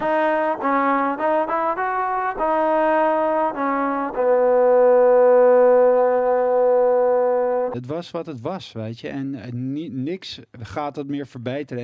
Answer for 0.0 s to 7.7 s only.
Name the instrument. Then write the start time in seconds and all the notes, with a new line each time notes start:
trombone
0.00 D#4
0.61 C#4
1.18 D#4
1.47 E4
1.76 F#4
2.38 D#4
3.54 C#4
4.15 B3